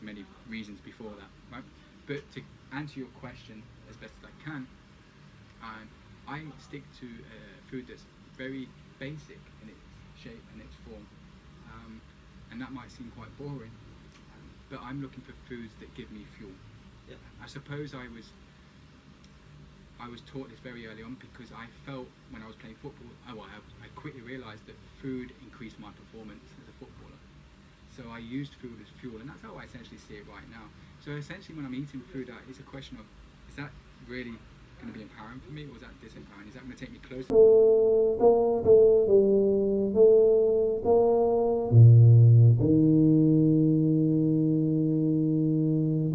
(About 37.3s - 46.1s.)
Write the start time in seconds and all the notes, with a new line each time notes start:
37.30 A3
38.19 A#3
38.64 A3
39.07 G3
39.94 A3
40.84 A#3
41.70 A#2
42.60 D#3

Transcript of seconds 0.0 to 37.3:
many reasons before that, right? But to answer your question as best as I can, um, I stick to uh, food that's very basic in its shape and its form, um, and that might seem quite boring, but I'm looking for foods that give me fuel. Yeah. I suppose I was I was taught this very early on because I felt when I was playing football, oh, I, I quickly realised that food increased my performance as a footballer. So I used food as fuel, and that's how I essentially see it right now. So essentially, when I'm eating food, it's a question of is that really going to be empowering for me, or is that disempowering? Is that going to take me closer